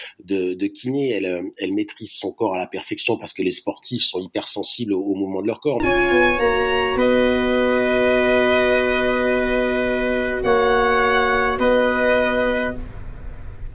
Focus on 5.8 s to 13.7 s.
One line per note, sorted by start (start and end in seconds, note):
5.80 6.11 C#4
5.80 6.38 F4
5.80 6.97 C#5
5.80 6.39 G#5
6.11 6.38 B3
6.38 6.95 A#3
6.38 12.72 F#4
6.38 6.97 A#5
6.95 10.41 B3
6.95 10.43 B4
6.95 10.42 D#5
10.42 11.58 A#3
10.42 11.59 C#5
10.42 11.58 F#5
11.58 12.74 B3
11.58 12.75 B4
11.58 12.74 D#5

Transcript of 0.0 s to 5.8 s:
de, de kiné, elle, euh, elle maîtrise son corps à la perfection parce que les sportifs sont hyper sensibles au, mouvement de leur corps.